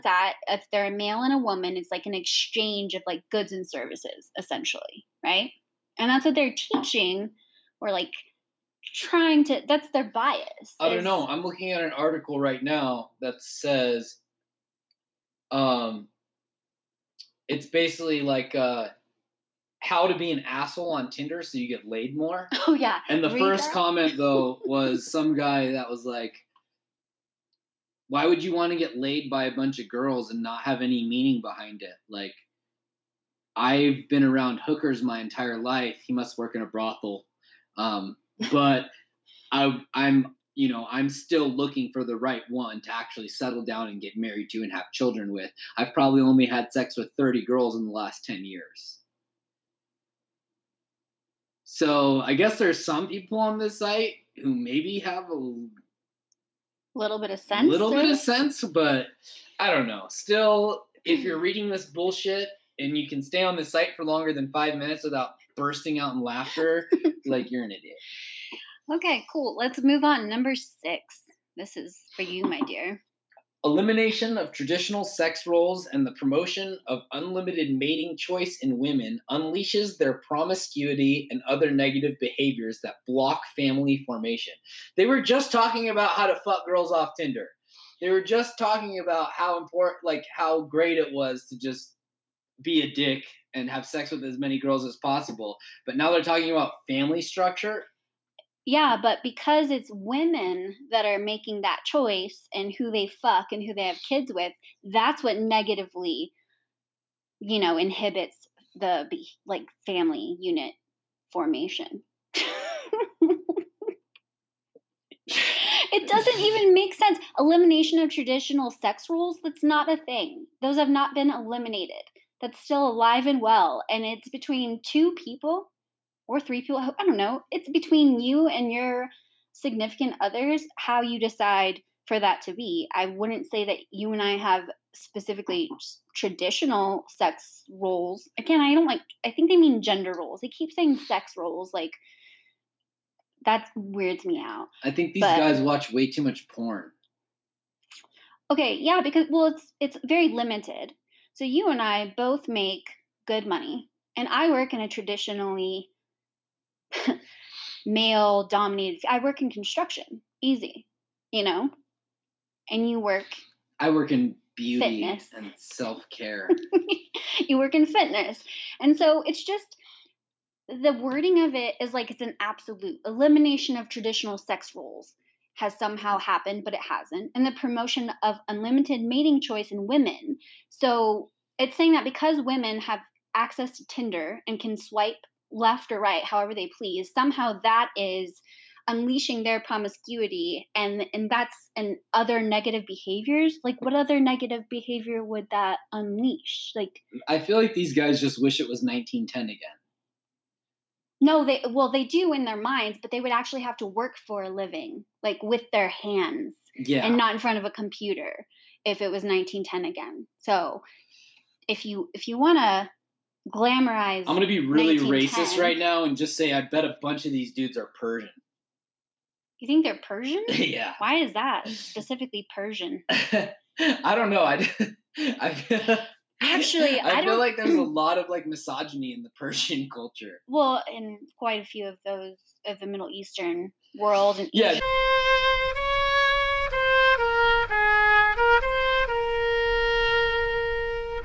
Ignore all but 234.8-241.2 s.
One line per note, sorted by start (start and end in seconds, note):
234.80 235.75 C5
235.75 236.70 C#5
236.71 237.18 C5
237.18 237.65 A#4
237.69 238.36 G#4
238.36 238.60 A#4
238.61 239.07 C5
239.07 241.21 A#4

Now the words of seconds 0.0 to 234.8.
at. If they're a male and a woman it's like an exchange of like goods and services essentially right? And that's what they're teaching or like trying to that's their bias I don't know. I'm looking at an article right now that says, um, it's basically like uh, how to be an asshole on Tinder so you get laid more. oh yeah And the Read first that? comment though was some guy that was like, "Why would you want to get laid by a bunch of girls and not have any meaning behind it?" Like, I've been around hookers my entire life. He must work in a brothel, um, but I, I'm, you know, I'm still looking for the right one to actually settle down and get married to and have children with. I've probably only had sex with 30 girls in the last 10 years. So I guess there's some people on this site who maybe have a little bit of sense little bit of sense, but I don't know. Still, if you're reading this bullshit and you can stay on the site for longer than five minutes without bursting out in laughter, like you're an idiot. okay cool let's move on number six this is for you my dear Elimination of traditional sex roles and the promotion of unlimited mating choice in women unleashes their promiscuity and other negative behaviors that block family formation. They were just talking about how to fuck girls off Tinder. They were just talking about how important, like, how great it was to just be a dick and have sex with as many girls as possible. But now they're talking about family structure. yeah but because it's women that are making that choice and who they fuck and who they have kids with that's what negatively you know inhibits the like family unit formation it doesn't even make sense elimination of traditional sex roles that's not a thing those have not been eliminated that's still alive and well and it's between two people or three people i don't know it's between you and your significant others how you decide for that to be i wouldn't say that you and i have specifically traditional sex roles again i don't like i think they mean gender roles they keep saying sex roles like that weirds me out I think these But- guys watch way too much porn. Okay, yeah, because well, it's it's very limited. So you and I both make good money, and I work in a traditionally male dominated. I work in construction, easy, you know, and you work I work in beauty Fitness. and self care. you work in fitness. And so it's just the wording of it is like it's an absolute elimination of traditional sex roles has somehow happened, but it hasn't. And the promotion of unlimited mating choice in women. So it's saying that because women have access to Tinder and can swipe left or right however they please, somehow that is unleashing their promiscuity and and that's and other negative behaviors like what other negative behavior would that unleash like I feel like these guys just wish it was 1910 again. No they well they do in their minds but they would actually have to work for a living like with their hands Yeah. and not in front of a computer if it was 1910 again so if you if you want to glamorize I'm gonna be really racist right now and just say I bet a bunch of these dudes are Persian. you think they're persian yeah. why is that specifically persian I don't know. I, I Actually, I, I feel like there's a lot of like misogyny in the Persian culture. Well, in quite a few of those of the Middle Eastern world and Yeah, Asian